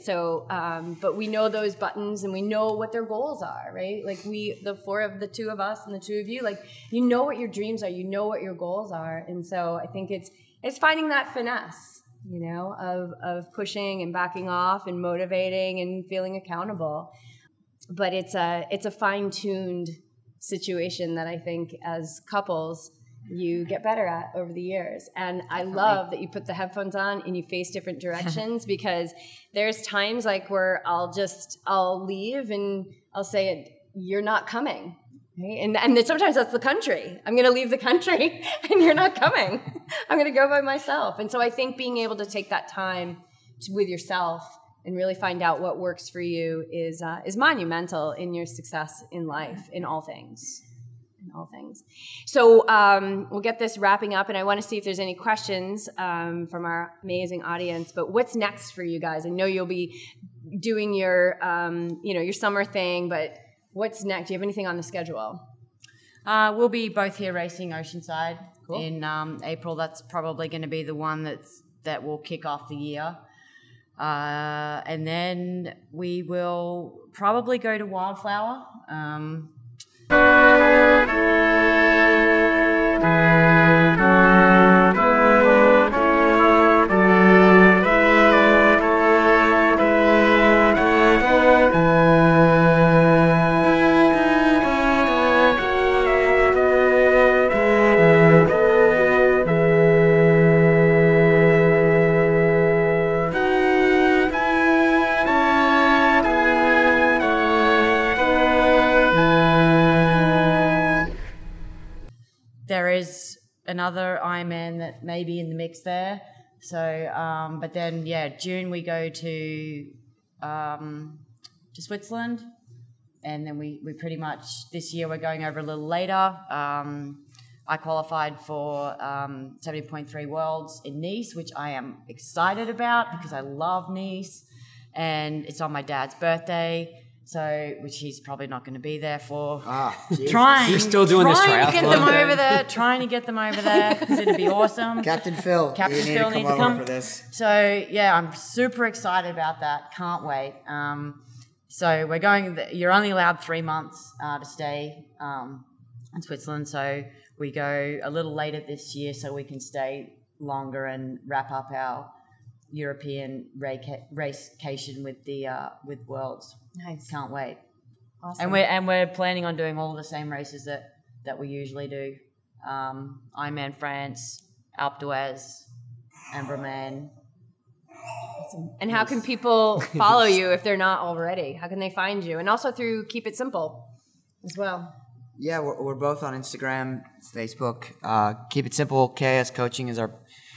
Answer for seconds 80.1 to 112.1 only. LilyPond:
<<
  \new Staff \with { instrumentName = "trumpet" } { \time 4/4 \tempo 4 = 62 b'4 cis''2 b'4 | a'4 b'4 cis''4 d''4 | e''8 d''8 cis''4 e''4 fis''4 | gis''1 |
fis''8 e''8 dis''4 e''4 dis''4 | e''1 | fis''4 gis''4 a''4 gis''4 | fis''2 gis''2 | }
  \new Staff \with { instrumentName = "oboe" } { \time 4/4 fis'8 gis'8 a'2 gis'4 | fis'4 e'8 d'8 cis'8 e'8 a'4 | b'4 a'4 b'4 cis''8 b'8~ | b'2. cis''4~ |
cis''4 b'2.~ | b'1~ | b'2 cis''4 gis'4 | cis''4 b'2. | }
  \new Staff \with { instrumentName = "horn" } { \time 4/4 d'4 e'2. | cis'4 b4 e'4 fis'4 | e'2.~ e'8 dis'8 | e'1 |
fis'2 gis'4 a'8 fis'8 | gis'1 | fis'4 e'2.~ | e'4 dis'4 e'4 dis'4 | }
  \new Staff \with { instrumentName = "cello" } { \time 4/4 b4 a2 e4 | fis4 gis4 a4 fis4 | gis4 a4 gis4 a8 b8 | e2 e'8 dis'8 cis'8 b8 |
ais4 b4 gis8 e8 b4 | e1 | dis'4 e'4 cis'4 b4 | a4 b4 e2 | }
>>